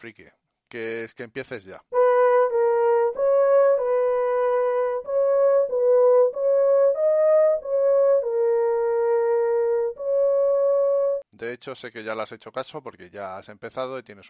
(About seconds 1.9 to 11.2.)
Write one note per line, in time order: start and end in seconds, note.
1.92 2.50 B4
2.50 3.13 A#4
3.15 3.78 C#5
3.78 5.04 B4
5.04 5.67 C#5
5.69 6.32 B4
6.33 6.94 C#5
6.94 7.57 D#5
7.61 8.22 C#5
8.22 9.96 A#4
9.96 11.22 C#5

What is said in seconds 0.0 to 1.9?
Friki que es que empieces ya.